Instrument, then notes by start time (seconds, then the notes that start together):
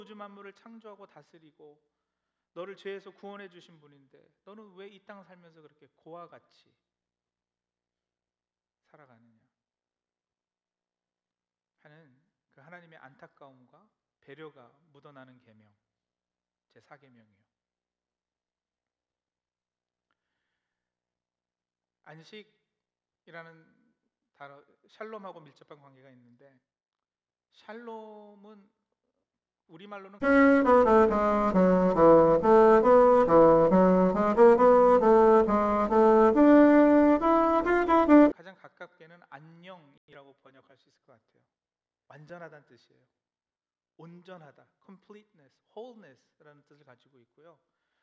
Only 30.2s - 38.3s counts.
bassoon
30.22 C#4
30.64 B3
30.84 A3
31.09 G#3
31.53 F#3
31.94 E3
32.42 A3
32.82 B3
33.26 E3
33.70 F#3
34.13 G#3
34.36 A#3
34.56 B3
35.00 A3
35.47 G#3
35.89 A3
36.34 D4
37.20 E4
37.64 F4
37.87 E4
38.07 D4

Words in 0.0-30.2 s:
우주 만물을 창조하고 다스리고 너를 죄에서 구원해 주신 분인데 너는 왜이땅 살면서 그렇게 고아 같이 살아가느냐 하는 그 하나님의 안타까움과 배려가 묻어나는 계명 제 4계명이요. 안식이라는 단어 샬롬하고 밀접한 관계가 있는데 샬롬은 우리말로는